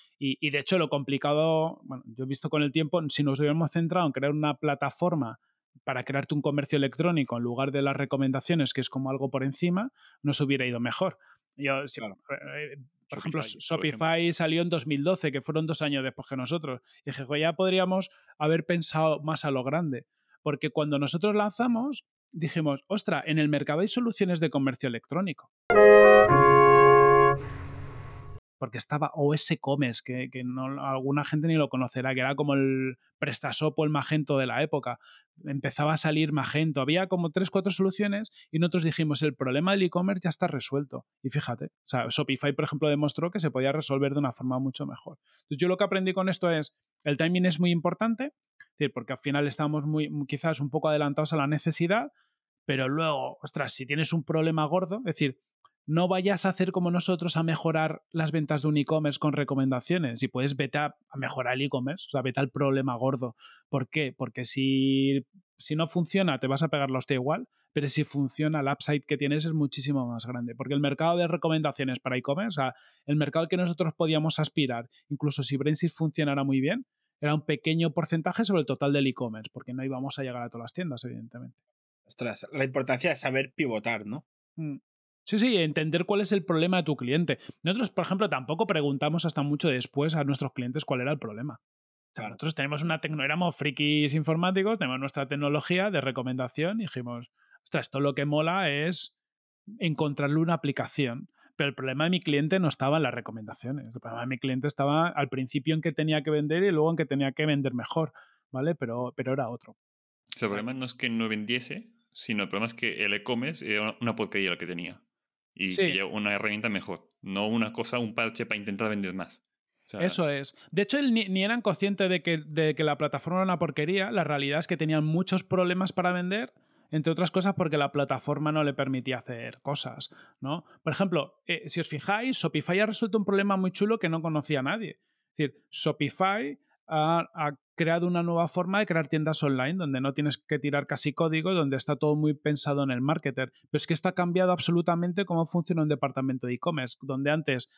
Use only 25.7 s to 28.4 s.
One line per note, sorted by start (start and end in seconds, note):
25.70 26.25 G#3
25.70 26.01 G#4
25.70 26.28 C5
25.70 26.29 D#5
26.03 26.28 F#4
26.28 27.39 C#3
26.28 27.37 F4
26.28 27.37 G#4
26.28 27.39 C#5